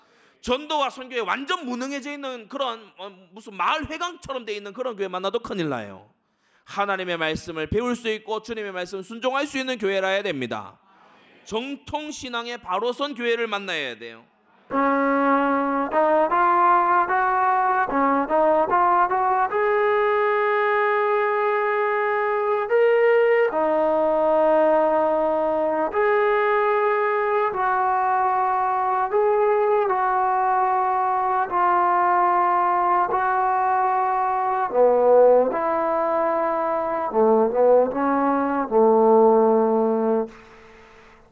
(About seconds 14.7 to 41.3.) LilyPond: \new Staff \with { instrumentName = "trombone" } { \time 4/4 \tempo 4 = 75 cis'4. dis'8 f'4 fis'4 | cis'8 dis'8 f'8 fis'8 gis'2~ | gis'2 ais'4 dis'4~ | dis'2 gis'2 |
fis'2 gis'4 fis'4~ | fis'4 f'2 fis'4~ | fis'4 b4 e'2 | a8 b8 cis'4 a2 | }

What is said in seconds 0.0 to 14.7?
전도와 선교에 완전 무능해져 있는 그런 어, 무슨 마을 회강처럼 돼 있는 그런 교회 만나도 큰일 나요. 하나님의 말씀을 배울 수 있고 주님의 말씀을 순종할 수 있는 교회라 해야 됩니다. 정통 신앙의 바로 선 교회를 만나야 돼요.